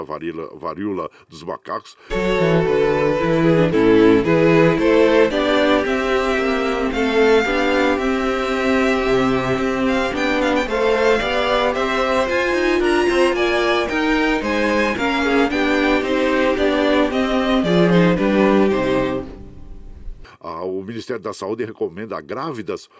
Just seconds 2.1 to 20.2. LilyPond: <<
  \new Staff \with { instrumentName = "violin" } { \time 4/4 \tempo 4 = 112 cis''4 b'2 a'4 | b'4 c''4 d''4 e''4~ | e''4 f''2 e''4~ | e''2~ e''8 f''8 g''8 f''16 g''16 |
f''2 e''4 gis''4 | ais''4 gis''4 g''4 gis''4 | f''4 g''4 c''4 d''4 | dis''4 d''8 c''8 b'4 c''4 | }
  \new Staff \with { instrumentName = "violin" } { \time 4/4 a'2~ a'8 gis'8 e'4 | gis'4 a'4 g'2~ | g'4 a'4 g'2~ | g'1 |
c''4 d''4 c''2 | ais'8 c''8 d''4 ais'4 c''4 | ais'8 gis'8 g'2.~ | g'4 gis'4 g'2 | }
  \new Staff \with { instrumentName = "viola" } { \time 4/4 fis'2 e'8. d'16 cis'4 | e'2 d'4 c'4~ | c'2 d'4 c'4~ | c'2. d'4 |
a'4 g'2 f'4~ | f'2 dis'2 | cis'4 d'4 dis'4 d'4 | c'4 f'8 dis'8 d'4 dis'4 | }
  \new Staff \with { instrumentName = "cello" } { \time 4/4 fis8 e8 d4 e4 a,4 | e4 a4 b4 c'4 | ais4 a4 b4 c'4~ | c'4 c4 c'4 b4 |
a4 b4 c'4 f'8 dis'8 | d'8 c'8 ais4 dis'4 gis4 | ais4 b4 c'4 b4 | c'4 f4 g4 c4 | }
>>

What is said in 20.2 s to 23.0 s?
a, o Ministério da Saúde recomenda a grávidas